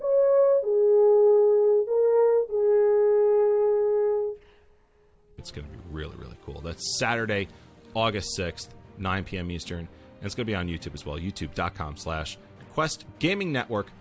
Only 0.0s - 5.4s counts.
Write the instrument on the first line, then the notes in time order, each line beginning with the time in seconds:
horn
0.00 C#5
0.62 G#4
1.87 A#4
2.49 G#4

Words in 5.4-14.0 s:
It's going to be really, really cool. That's Saturday, August 6th, 9 p.m. Eastern. And it's going to be on YouTube as well, youtube.com slash Quest Gaming Network